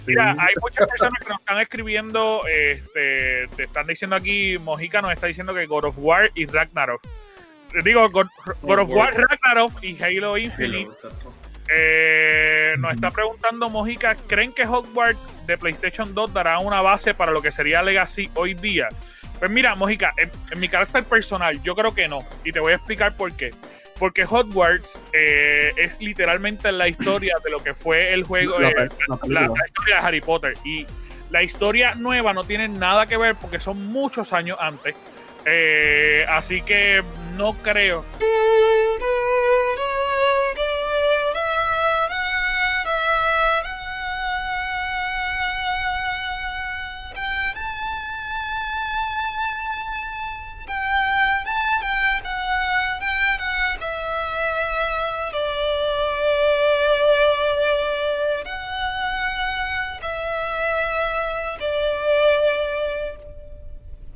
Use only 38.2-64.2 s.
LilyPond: \new Staff \with { instrumentName = "violin" } { \time 4/4 \tempo 4 = 77 a'4 b'4 cis''4 d''4 | e''4 fis''4 e''4 fis''4~ | fis''2.~ fis''8 g''8 | a''1 |
g''4 a''8 g''8 fis''4 g''8 fis''8 | e''2 d''2~ | d''2 fis''2 | e''2 d''2 | }